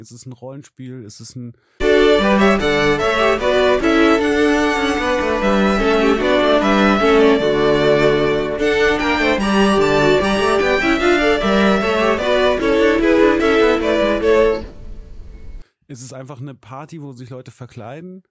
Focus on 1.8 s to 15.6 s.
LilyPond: <<
  \new Staff \with { instrumentName = "violin" } { \time 4/4 \tempo 4 = 150 d''4. e''8 fis''4 e''4 | d''4 e''4 fis''2~ | fis''4 e''2 d''4 | e''4. d''2~ d''8~ |
d''4 fis''4 g''4 ais''4 | a''4 ais''4 g''4 f''4 | e''2 d''4 cis''4 | b'4 e''4 d''4 cis''4 | }
  \new Staff \with { instrumentName = "violin" } { \time 4/4 a'4 b'8 cis''8 d''4 cis''4 | b'4 a'2. | b'2 a'8 g'8 fis'4 | b'4 a'4 fis'2~ |
fis'4 a'4 ais'8 c''8 d''4~ | d''2~ d''8 e''4 d''8~ | d''4 cis''4 b'4 a'4 | gis'4 a'4 b'4 a'4 | }
  \new Staff \with { instrumentName = "viola" } { \time 4/4 fis'4 g'4 a'4. g'8 | fis'4 e'4 d'2~ | d'2 cis'4 d'4~ | d'4 cis'4 a2~ |
a4 d'2 g'4~ | g'8 fis'8 g'4. e'8 f'8 a'8 | ais'4 a'8 g'8 fis'4 e'4~ | e'1 | }
  \new Staff \with { instrumentName = "cello" } { \time 4/4 d'4 g4 d4 a4 | b4 cis'4 d'4. cis'8 | b8 a8 g4 a4 b8 a8 | g4 a4 d2~ |
d4 d'4 ais8 a8 g4 | d4 g8 a8 b8 cis'8 d'4 | g4 a4 b4 cis'8 d'8 | e'8 d'8 cis'8 b8 a8 gis8 a4 | }
>>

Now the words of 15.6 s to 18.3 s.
ist es einfach eine Party, wo sich Leute verkleiden?